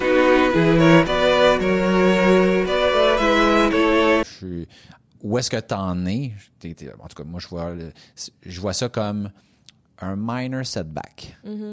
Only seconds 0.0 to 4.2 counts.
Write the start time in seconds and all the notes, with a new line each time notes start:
0.00 B3 D#4 F#4 B4
0.51 E3 E4 G#4
0.77 A#4 C#5
1.05 B3 F#4 B4 D5
1.59 F#3 A#4 C#5
2.64 B3 B4 D5
2.92 A3
3.17 G#3 E4 E5
3.70 A3 A4 C#5